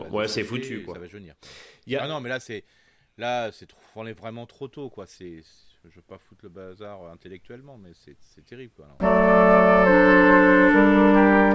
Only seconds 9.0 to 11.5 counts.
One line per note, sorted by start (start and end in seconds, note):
9.00 10.71 F#3
9.00 9.86 A3
9.00 11.14 A4
9.00 9.85 D5
9.85 11.55 D4
9.85 10.70 C5
10.72 11.55 G3
10.72 11.55 A#4
11.14 11.55 G4